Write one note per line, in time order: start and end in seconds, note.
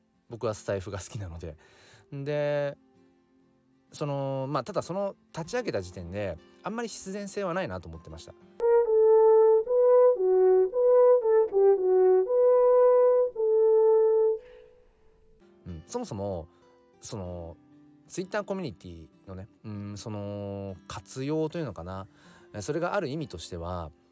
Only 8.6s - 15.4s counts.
8.60 8.85 A#4
8.85 9.64 A4
9.66 10.16 B4
10.16 10.68 F#4
10.72 11.21 B4
11.21 11.47 A4
11.51 11.76 G4
11.76 12.26 F#4
12.26 13.31 B4
13.35 14.40 A4